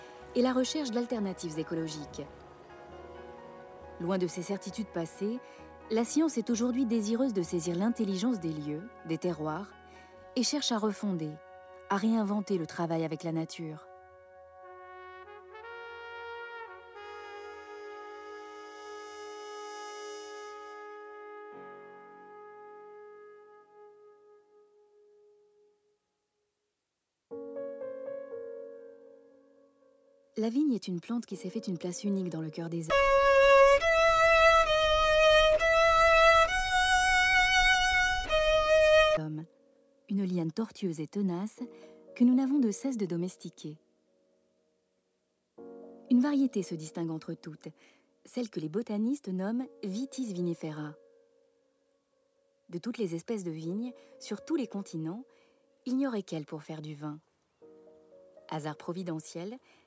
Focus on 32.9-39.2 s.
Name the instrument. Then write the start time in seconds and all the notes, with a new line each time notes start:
violin
32.90 C#5
33.80 E5
34.65 D#5
35.59 E5
36.47 F#5
38.29 D#5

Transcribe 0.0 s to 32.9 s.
et la recherche d'alternatives écologiques. Loin de ses certitudes passées, la science est aujourd'hui désireuse de saisir l'intelligence des lieux, des terroirs, et cherche à refonder, à réinventer le travail avec la nature. La vigne est une plante qui s'est fait une place unique dans le cœur des